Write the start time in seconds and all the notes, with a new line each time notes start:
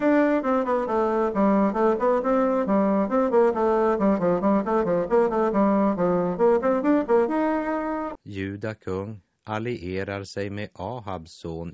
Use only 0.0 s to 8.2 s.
0.00 D4
0.42 C4
0.64 B3
0.86 A3
1.34 G3
1.73 A3
1.99 B3
2.23 C4
2.66 G3
3.08 C4
3.30 A#3
3.54 A3
3.98 G3
4.19 F3
4.40 G3
4.65 A3
4.84 F3
5.09 A#3
5.29 A3
5.52 G3
5.96 F3
6.37 A#3
6.61 C4
6.82 D4
7.07 A#3
7.27 D#4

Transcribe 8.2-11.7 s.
Juda kung, allierar sig med Ahabs son